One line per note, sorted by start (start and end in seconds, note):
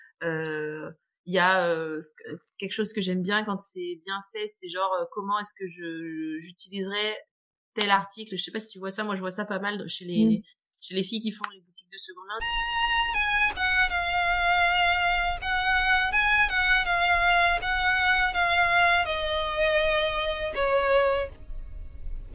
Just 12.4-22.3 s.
12.40 13.14 A#5
13.14 13.51 G#5
13.56 13.89 F#5
13.89 15.38 F5
15.41 16.12 F#5
16.12 16.49 G#5
16.49 16.85 F#5
16.85 17.59 F5
17.61 18.33 F#5
18.33 19.05 F5
19.05 20.53 D#5
20.54 21.29 C#5